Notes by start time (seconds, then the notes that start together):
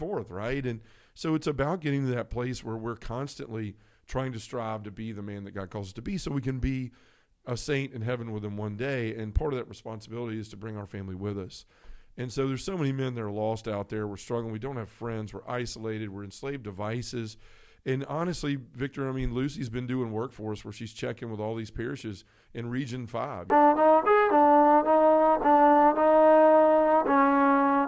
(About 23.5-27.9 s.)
23.50 D4
23.75 D#4
24.05 G#4
24.30 D4
24.84 D#4
25.43 D4
25.95 D#4
27.06 C#4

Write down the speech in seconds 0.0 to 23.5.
forth, right? And so it's about getting to that place where we're constantly trying to strive to be the man that God calls us to be, so we can be a saint in heaven with him one day. And part of that responsibility is to bring our family with us. And so there's so many men that are lost out there. We're struggling. We don't have friends. We're isolated. We're enslaved to vices. And honestly, Victor, I mean, Lucy's been doing work for us where she's checking with all these parishes in Region Five.